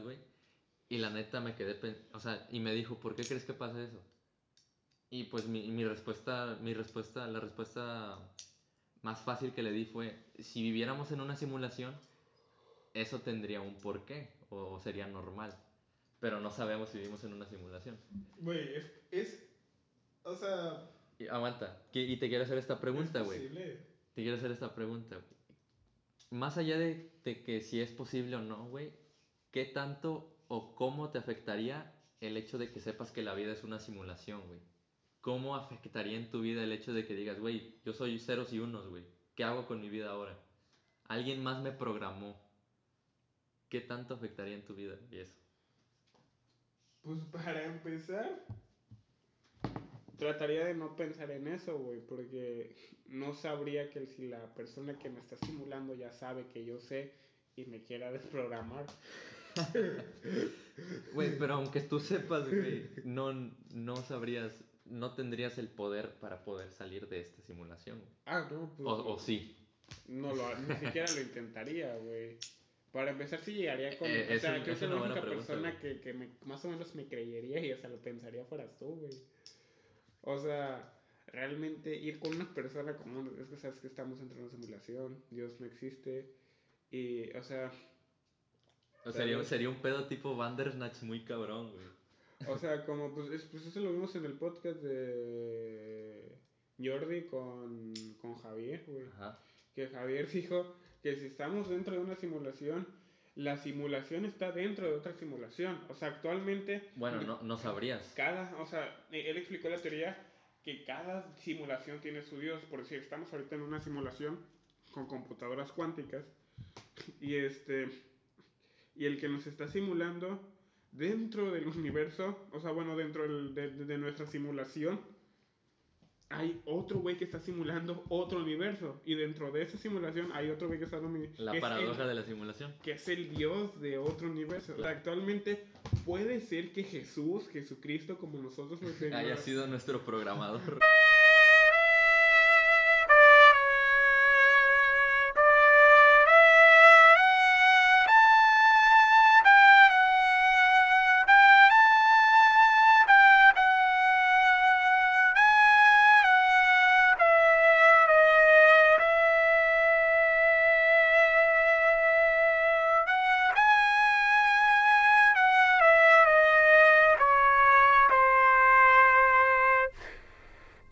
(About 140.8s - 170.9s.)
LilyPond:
\new Staff \with { instrumentName = "trumpet" } { \time 4/4 \tempo 4 = 66 dis''4 e''4. d''8 cis''4~ | cis''4 d''4 e''4 fis''4 | a''4. g''8 fis''4. g''8 | a''4. g''8 fis''2 |
gis''4 fis''4 e''4 dis''4 | e''1~ | e''8 fis''8 gis''2 fis''8 e''8 | dis''4 cis''4 c''2 | }